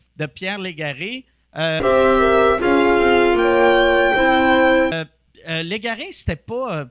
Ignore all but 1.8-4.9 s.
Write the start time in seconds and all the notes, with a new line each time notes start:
1.80 C4 G4 C5 E5
2.19 A#4
2.58 C#4 F4 G#4 F5
2.98 C4
3.33 A#3 G5
3.41 C#5
4.14 C4 E4 C5